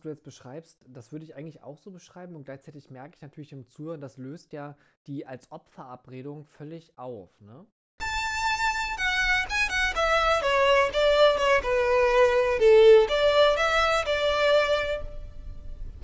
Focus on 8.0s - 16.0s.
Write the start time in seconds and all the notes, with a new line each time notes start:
8.00 A5
8.97 F#5
9.49 G#5
9.69 F#5
9.95 E5
10.41 C#5
10.93 D5
11.37 C#5
11.62 B4
12.59 A4
13.09 D5
13.56 E5
14.05 D5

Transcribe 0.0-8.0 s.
du jetzt beschreibst, das würde ich eigentlich auch so beschreiben und gleichzeitig merke ich natürlich im Zuhören, das löst ja die als Opferabredung völlig auf. Ne?